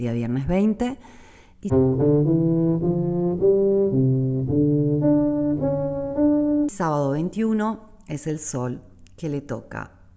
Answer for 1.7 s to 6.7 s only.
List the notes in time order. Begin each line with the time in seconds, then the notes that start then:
1.70 C3
1.99 D3
2.24 E3
2.82 F3
3.39 G3
3.91 C3
4.48 D3
5.01 D4
5.60 C#4
6.14 D4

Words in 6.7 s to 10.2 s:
sábado 21 es el Sol que le toca